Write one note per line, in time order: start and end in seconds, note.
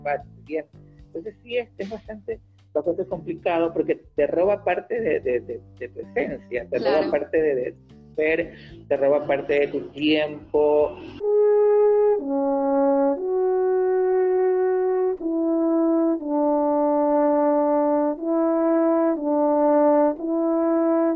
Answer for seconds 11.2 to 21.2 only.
11.20 12.18 G#4
12.18 13.16 C#4
13.16 15.16 F#4
15.20 16.20 E4
16.20 18.17 D4
18.17 19.16 E4
19.16 20.16 D4
20.18 21.16 E4